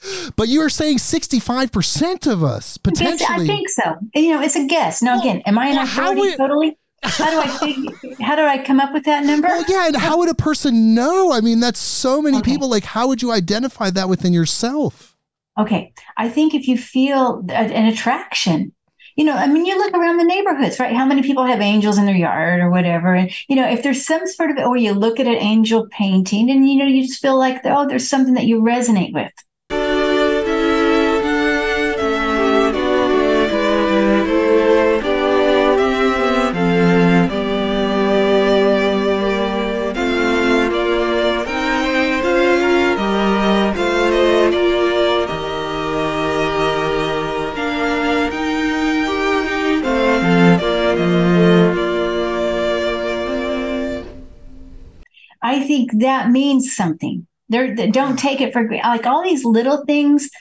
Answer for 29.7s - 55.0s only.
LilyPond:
<<
  \new Staff \with { instrumentName = "violin" } { \time 4/4 \tempo 4 = 79 d''4 e''4 fis''4 e''4 | d''2 c''4 d''4 | e''4 f''4 d''2~ | d''4. f''4 d''4 g''8~ |
g''8 f''4 dis''4 f''8 dis''8 d''8~ | d''8 dis''2. f''8~ | f''8 g''2 f''4 d''8 | dis''4 d''2. | }
  \new Staff \with { instrumentName = "violin" } { \time 4/4 a'2.~ a'8 g'8 | fis'4 b'4 a'4 g'4~ | g'4 a'4 g'2~ | g'4. f'2 ais'8 |
c''4 ais'4. c''4 ais'8~ | ais'1~ | ais'2 g'8 c''8 a'8 f'8~ | f'1 | }
  \new Staff \with { instrumentName = "viola" } { \time 4/4 fis'4 e'4 d'4 cis'4 | d'4 e'2 d'4 | c'8 b8 c'4 b2~ | b8 ais4 c'4 ais4 dis'8~ |
dis'8 f'4 g'4 f'4.~ | f'8 g'2. d'8~ | d'8 dis'4 g'8 dis'8 c'4 ais8~ | ais8 a8 ais2 c'4 | }
  \new Staff \with { instrumentName = "cello" } { \time 4/4 d'4 cis'4 d'4 a4 | b8 a8 gis8 g8 a4 b4 | c'4 f4 g2~ | g4. a4 ais4 c'8~ |
c'8 cis'4 g4 a4 ais8~ | ais8 dis2. ais8~ | ais8 dis'2 a8 f8 ais8 | f4 ais2. | }
>>